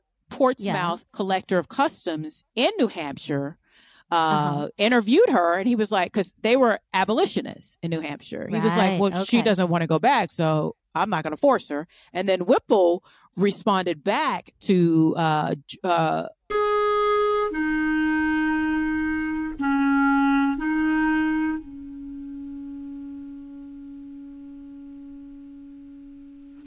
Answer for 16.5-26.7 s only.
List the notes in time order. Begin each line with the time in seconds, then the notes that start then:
16.50 G#4
17.50 D#4
19.59 C#4
20.57 D#4
21.58 C#4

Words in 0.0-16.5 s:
Portsmouth collector of customs in New Hampshire, uh, Uh-huh. interviewed her, and he was like, because they were abolitionists in New Hampshire. He was like, "Well, she doesn't want to go back, so I'm not going to force her." And then Whipple responded back to uh, uh,